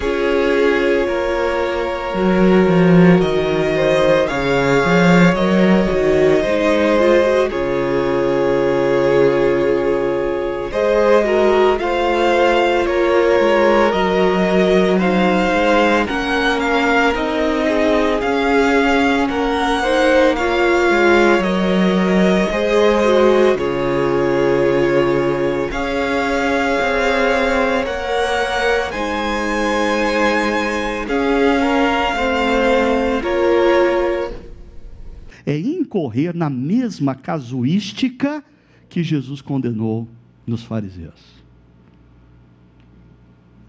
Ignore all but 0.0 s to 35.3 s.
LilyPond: <<
  \new Staff \with { instrumentName = "violin" } { \time 4/4 \tempo 4 = 56 cis''2. dis''4 | f''4 dis''2 cis''4~ | cis''2 dis''4 f''4 | cis''4 dis''4 f''4 fis''8 f''8 |
dis''4 f''4 fis''4 f''4 | dis''2 cis''2 | f''2 fis''4 gis''4~ | gis''4 f''2 cis''4 | }
  \new Staff \with { instrumentName = "violin" } { \time 4/4 gis'4 ais'2~ ais'8 c''8 | cis''2 c''4 gis'4~ | gis'2 c''8 ais'8 c''4 | ais'2 c''4 ais'4~ |
ais'8 gis'4. ais'8 c''8 cis''4~ | cis''4 c''4 gis'2 | cis''2. c''4~ | c''4 gis'8 ais'8 c''4 ais'4 | }
  \new Staff \with { instrumentName = "viola" } { \time 4/4 f'2 fis'2 | gis'4 ais'8 fis'8 dis'8 f'16 fis'16 f'4~ | f'2 gis'8 fis'8 f'4~ | f'4 fis'4 dis'4 cis'4 |
dis'4 cis'4. dis'8 f'4 | ais'4 gis'8 fis'8 f'2 | gis'2 ais'4 dis'4~ | dis'4 cis'4 c'4 f'4 | }
  \new Staff \with { instrumentName = "cello" } { \time 4/4 cis'4 ais4 fis8 f8 dis4 | cis8 f8 fis8 dis8 gis4 cis4~ | cis2 gis4 a4 | ais8 gis8 fis4. gis8 ais4 |
c'4 cis'4 ais4. gis8 | fis4 gis4 cis2 | cis'4 c'4 ais4 gis4~ | gis4 cis'4 a4 ais4 | }
>>